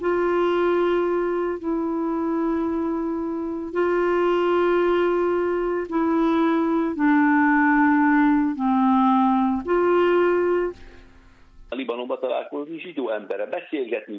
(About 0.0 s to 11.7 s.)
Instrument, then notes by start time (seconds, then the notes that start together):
clarinet
0.00 F4
1.59 E4
3.73 F4
5.89 E4
6.95 D4
8.55 C4
9.65 F4